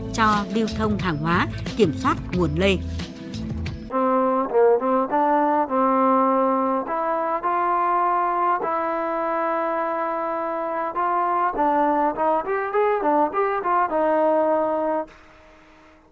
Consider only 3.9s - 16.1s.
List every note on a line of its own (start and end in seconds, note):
3.90 4.49 C4
4.50 4.79 A#3
4.79 5.08 C4
5.10 5.68 D4
5.68 6.85 C4
6.87 7.42 E4
7.42 8.60 F4
8.62 10.95 E4
10.95 11.53 F4
11.56 12.14 D4
12.15 12.45 D#4
12.45 12.72 G4
12.72 13.01 G#4
13.01 13.31 D4
13.33 13.62 G4
13.63 13.89 F4
13.89 15.07 D#4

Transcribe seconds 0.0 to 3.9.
cho lưu thông hàng hóa, kiểm soát nguồn lây.